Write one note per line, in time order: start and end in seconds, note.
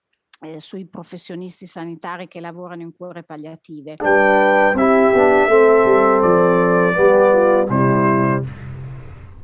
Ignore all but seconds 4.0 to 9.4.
4.00 4.73 G3
4.00 4.73 D4
4.00 4.77 B4
4.00 4.77 G5
4.73 5.10 C4
4.73 5.14 E4
4.73 5.49 G4
4.73 6.21 E5
5.14 5.47 B3
5.14 5.49 D4
5.47 5.83 A3
5.47 6.93 C4
5.47 6.95 A4
5.84 6.21 G3
6.21 6.96 F3
6.21 7.68 D5
6.93 7.69 G3
6.93 7.66 B3
6.93 7.32 G4
7.32 7.68 F4
7.69 8.42 C3
7.69 8.44 G3
7.69 8.43 E4
7.69 8.43 C5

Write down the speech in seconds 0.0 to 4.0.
eh, sui professionisti sanitari che lavorano in cure palliative.